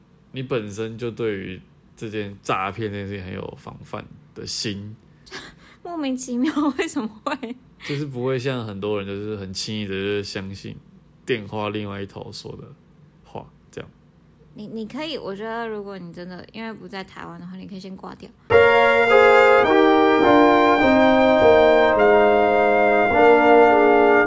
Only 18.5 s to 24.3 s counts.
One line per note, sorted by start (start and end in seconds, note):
18.50 19.63 A#3
18.50 19.07 A#4
18.50 19.06 C#5
18.50 19.63 F5
19.08 19.67 G#4
19.08 19.65 C5
19.63 20.21 D#4
19.63 20.23 G4
19.63 20.79 A#4
19.63 21.94 G5
20.23 20.81 D4
20.23 20.79 F4
20.79 21.40 C4
20.79 23.09 D#4
20.79 23.10 C5
21.41 21.94 A#3
21.94 23.09 G#3
21.94 24.26 F5
23.10 24.25 A#3
23.10 24.26 D4
23.10 23.69 A#4
23.69 24.26 G#4